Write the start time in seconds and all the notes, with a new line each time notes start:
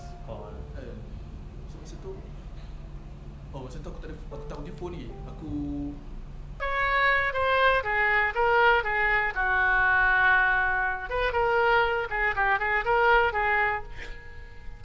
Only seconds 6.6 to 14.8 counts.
6.60 C#5
7.33 C5
7.83 G#4
8.35 A#4
8.83 G#4
9.35 F#4
11.09 B4
11.32 A#4
12.10 G#4
12.35 G4
12.59 G#4
12.85 A#4
13.32 G#4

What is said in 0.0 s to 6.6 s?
call. Eh, So masa tu Oh masa tu aku tak ada Aku tak pakai phone lagi Aku